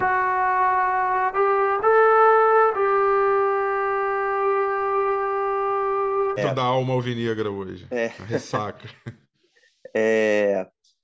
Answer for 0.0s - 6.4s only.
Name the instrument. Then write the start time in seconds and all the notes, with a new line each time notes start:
trombone
0.00 F#4
1.34 G4
1.82 A4
2.74 G4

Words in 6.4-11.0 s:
dentro da alma alvinegra hoje. É. A ressaca. é...